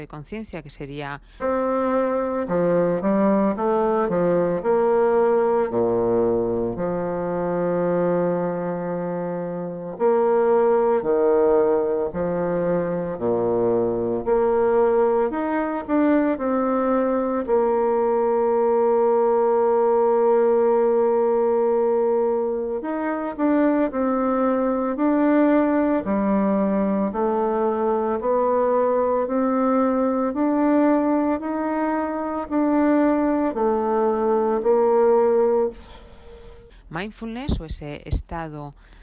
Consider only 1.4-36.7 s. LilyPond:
\new Staff \with { instrumentName = "bassoon" } { \time 4/4 \tempo 4 = 56 c'4 f8 g8 a8 f8 ais4 | ais,4 f2. | ais4 dis4 f4 ais,4 | ais4 dis'8 d'8 c'4 ais4~ |
ais1 | dis'8 d'8 c'4 d'4 g4 | a4 b4 c'4 d'4 | dis'4 d'4 a4 ais4 | }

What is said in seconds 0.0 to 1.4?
de conciencia que sería